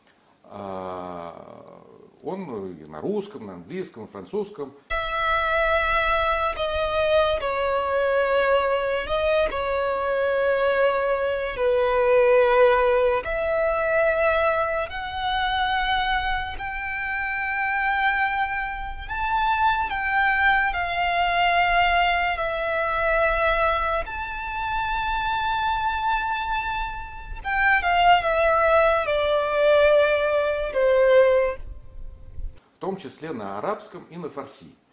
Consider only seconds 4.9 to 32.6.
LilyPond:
\new Staff \with { instrumentName = "violin" } { \time 4/4 \tempo 4 = 72 e''2 dis''4 cis''4~ | cis''4 dis''8 cis''2~ cis''8 | b'2 e''2 | fis''2 g''2~ |
g''4 a''4 g''4 f''4~ | f''4 e''2 a''4~ | a''2. g''8 f''8 | e''4 d''2 c''4 | }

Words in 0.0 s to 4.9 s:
Э, он на русском, на английском, французском–